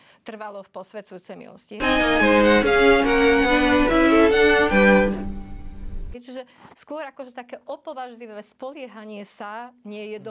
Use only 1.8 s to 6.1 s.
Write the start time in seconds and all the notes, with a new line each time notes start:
1.80 C4 D#4 D#5 G#5
2.00 A#3
2.20 G#3 C5
2.43 F#5
2.62 C#4 G#4 F5
3.04 A#3 A#4 F#5
3.43 B3 D4 B4
3.89 C#4 E4 E5
4.10 A4
4.30 D4 F#5
4.69 G3 B4 G5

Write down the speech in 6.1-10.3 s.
Hej? Čiže skôr akože také opovažlivé spoliehanie sa nie je mm-hmm.